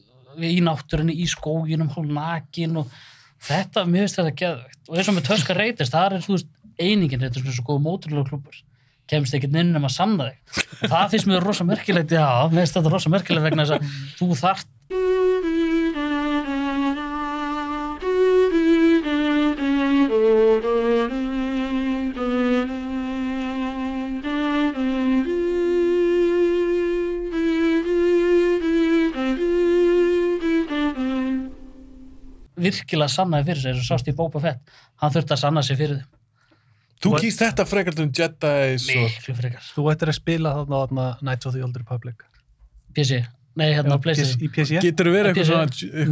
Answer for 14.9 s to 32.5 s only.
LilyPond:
\new Staff \with { instrumentName = "viola" } { \time 4/4 \tempo 4 = 116 fis'4 e'4 d'4 cis'4 | d'2 fis'4 e'4 | d'4 cis'4 a4 ais4 | c'2 b4 c'4~ |
c'2 d'4 c'4 | f'1 | e'4 f'4. e'4 c'8 | f'2 e'8 d'8 c'4 | }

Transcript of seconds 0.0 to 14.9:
í náttúrunni, í skóginum, hálf nakin og þetta, mér finnst þetta geðvegt. Og eins og með Töska reytist, það er, þú veist, einingin, þetta er svona svo góð móturlega klubur kemst ekkert inn um að sanna þig og það finnst mér rosa merkilegt já, mér finnst þetta rosa merkilegt vegna þess að þú þarft